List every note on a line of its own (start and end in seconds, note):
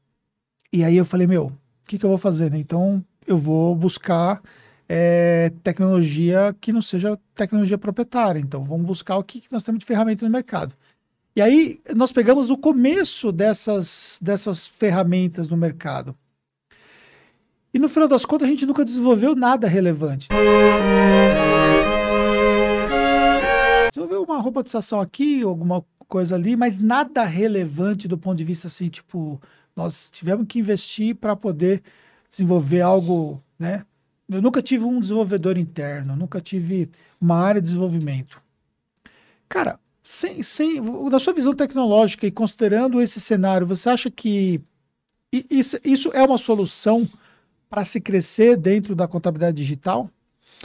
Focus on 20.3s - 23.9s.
20.30 20.79 G#3
20.30 20.79 G#4
20.30 20.81 C5
20.30 22.89 D#5
20.79 21.30 G3
20.79 21.30 A#4
20.79 21.09 A#4
21.09 21.34 C5
21.31 21.83 D#3
21.31 21.84 C#5
21.37 21.60 G#4
21.60 21.86 G4
21.84 22.88 G#3
21.84 23.41 G#4
21.84 22.87 C5
22.88 23.40 C#4
22.88 23.90 C#5
22.88 23.41 F5
23.41 23.90 A#3
23.41 23.90 A#4
23.41 23.90 G5